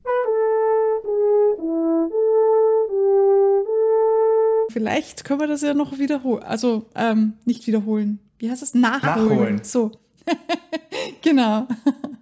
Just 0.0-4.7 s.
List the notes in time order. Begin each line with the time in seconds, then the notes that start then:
0.05 B4
0.24 A4
1.04 G#4
1.58 E4
2.10 A4
2.88 G4
3.65 A4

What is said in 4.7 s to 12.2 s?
Vielleicht können wir das ja noch wiederholen. Also ähm, nicht wiederholen. Wie heißt das? Nachholen. Nachholen. So. genau.